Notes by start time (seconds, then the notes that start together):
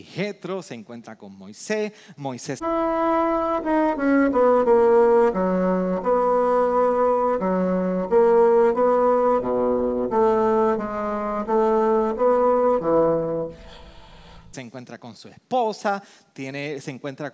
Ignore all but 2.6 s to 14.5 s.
2.60 E4
3.63 D#4
3.96 C#4
4.32 B3
4.64 A#3
5.33 F#3
6.02 B3
7.39 F#3
8.09 A#3
8.74 B3
9.40 B2
10.10 A3
10.77 G#3
11.46 A3
12.16 B3
12.80 E3